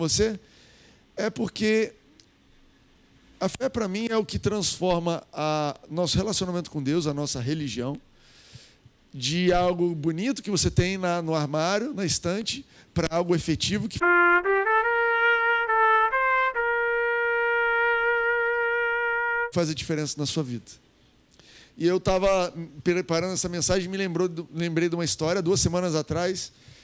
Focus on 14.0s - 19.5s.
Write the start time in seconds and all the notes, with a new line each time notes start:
14.01 F4
14.44 G4
14.65 A4
14.83 A#4
15.67 A4
16.11 C5
16.55 A#4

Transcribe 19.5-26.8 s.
faz a diferença na sua vida. E eu estava preparando essa mensagem, me lembrou, lembrei de uma história, duas semanas atrás.